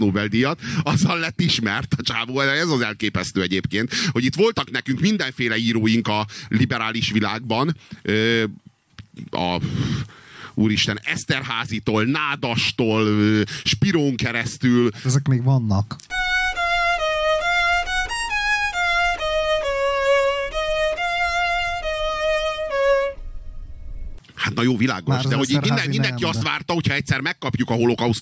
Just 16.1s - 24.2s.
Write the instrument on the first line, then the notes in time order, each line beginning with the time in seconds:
violin
16.10 F#5
16.56 F5
16.98 D#5
17.41 F5
17.86 F#5
18.08 A#5
18.29 G#5
18.72 F5
19.19 D#5
19.62 C#5
20.51 D#5
20.96 F5
21.82 D#5
22.70 C#5